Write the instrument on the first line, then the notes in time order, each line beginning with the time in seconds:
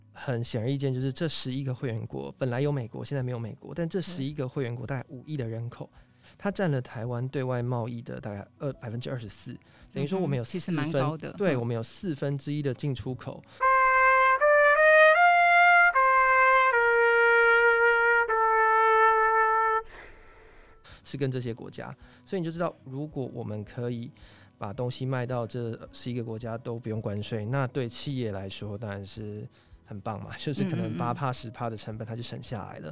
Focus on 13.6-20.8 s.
trumpet
13.60 C5
14.40 D5
14.75 D#5
15.14 F5
15.94 C5
16.72 A#4
18.28 A4